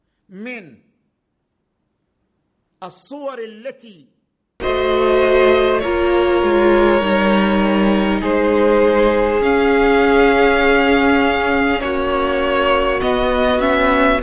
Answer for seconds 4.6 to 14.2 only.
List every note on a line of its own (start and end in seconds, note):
4.60 5.84 A3
4.60 5.80 F#4
4.60 5.81 C5
4.60 5.79 D#5
5.79 6.42 A#3
5.79 7.01 F4
5.79 8.20 A#4
5.79 8.19 C#5
6.42 7.01 G#3
7.01 8.21 G3
7.01 9.40 D#4
8.20 9.40 G#3
8.20 11.80 G#4
8.20 9.42 C5
9.40 11.80 C#4
9.40 13.00 C#4
9.40 11.80 F5
11.80 13.00 A#3
11.80 14.22 F#4
11.80 13.00 C#5
13.00 13.59 B3
13.00 14.22 B3
13.00 13.60 D#5
13.59 14.19 C#4
13.59 14.20 E5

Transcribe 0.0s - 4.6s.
من الصور التي